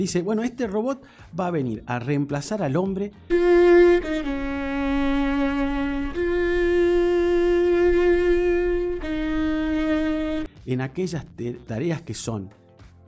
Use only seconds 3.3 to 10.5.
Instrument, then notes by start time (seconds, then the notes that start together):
viola
3.30 F4
4.03 D#4
4.23 C#4
6.14 F4
9.02 D#4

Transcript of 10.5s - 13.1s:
en aquellas tareas que son